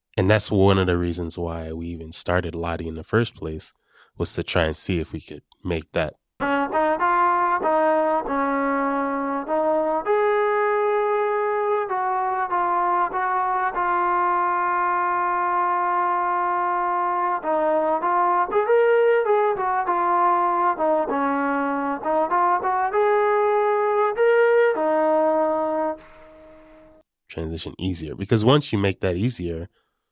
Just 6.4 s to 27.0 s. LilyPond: \new Staff \with { instrumentName = "trombone" } { \time 4/4 \tempo 4 = 98 cis'8 dis'8 f'4 dis'4 cis'4~ | cis'4 dis'4 gis'2~ | gis'4 fis'4 f'4 fis'4 | f'1~ |
f'2 dis'4 f'8. gis'16 | ais'4 gis'8 fis'8 f'4. dis'8 | cis'4. dis'8 f'8 fis'8 gis'4~ | gis'4 ais'4 dis'2 | }